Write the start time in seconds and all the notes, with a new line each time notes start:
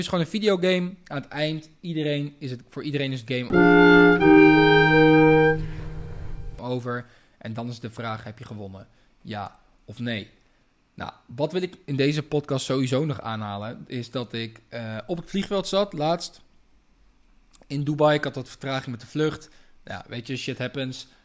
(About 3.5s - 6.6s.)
3.50 F3 D4 G#4 F5
4.17 D#3 D#4 G4 G5
4.52 G#4
4.90 A#4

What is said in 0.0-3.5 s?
is gewoon een videogame. Aan het eind, iedereen is het, voor iedereen is het game